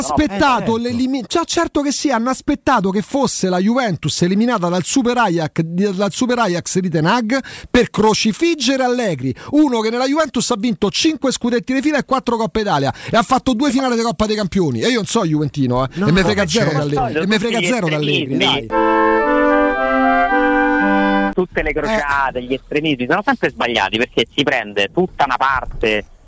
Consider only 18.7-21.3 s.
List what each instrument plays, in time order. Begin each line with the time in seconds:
18.70 bassoon A3, clarinet E4, oboe A4, flute C5
19.19 bassoon B3, clarinet D4, flute D5
19.48 oboe G4
19.74 clarinet C4, bassoon C4, flute E5
20.01 flute F5
20.27 bassoon B3, clarinet D4, flute G5
20.78 bassoon G3, oboe B4